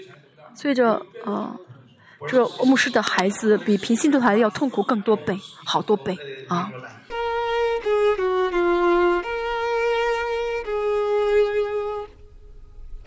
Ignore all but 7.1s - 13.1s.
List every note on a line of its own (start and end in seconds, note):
7.10 7.81 A#4
7.83 8.17 G#4
8.17 8.52 F#4
8.52 9.22 F4
9.23 10.64 A#4
10.64 12.05 G#4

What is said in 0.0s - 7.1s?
所以这啊这牧师的孩子比平信徒孩子要痛苦更多倍好多倍啊，